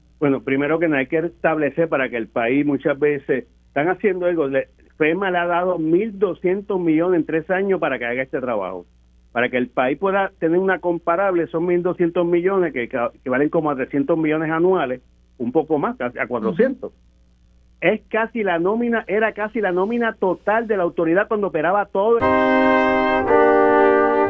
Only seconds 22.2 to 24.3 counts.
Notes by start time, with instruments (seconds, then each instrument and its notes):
22.20 tuba C4, trombone D#4, horn G4, trumpet C5
23.26 tuba A#3, trombone D4, trumpet G4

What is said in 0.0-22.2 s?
Bueno, primero que nada hay que establecer para que el país muchas veces están haciendo algo. FEMA le ha dado 1.200 millones en tres años para que haga este trabajo. Para que el país pueda tener una comparable, son 1.200 millones que, que, valen como a 300 millones anuales, un poco más, casi a 400. Es casi la nómina, era casi la nómina total de la autoridad cuando operaba todo